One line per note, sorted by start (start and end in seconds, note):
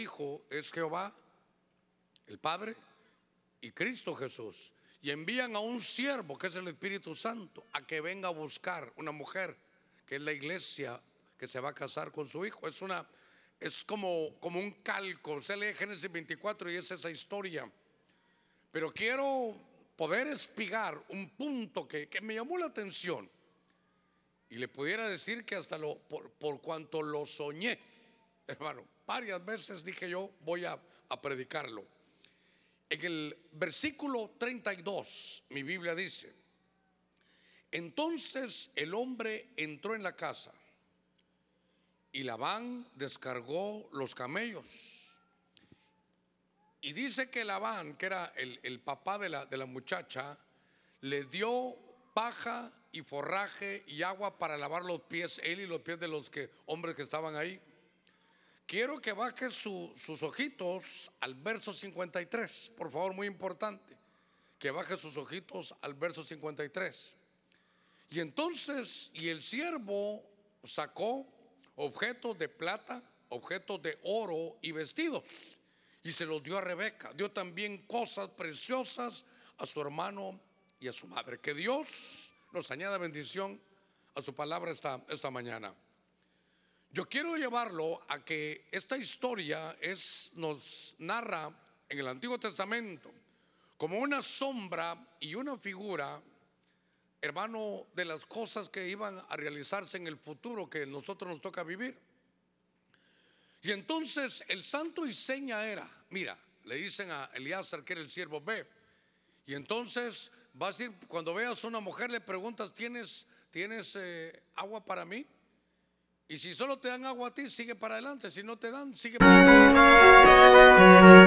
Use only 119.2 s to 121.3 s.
119.20 119.45 F#3
119.20 119.96 C#4
119.20 119.45 A#4
119.20 119.73 F#5
119.46 119.70 G#3
119.46 119.72 B4
119.70 120.22 A#3
119.70 120.52 C#5
119.70 120.25 F5
119.99 121.26 F#4
120.25 120.76 B3
120.25 120.77 D#5
120.52 121.01 B4
120.76 121.26 F#3
120.76 121.26 C#5
121.01 121.26 A#4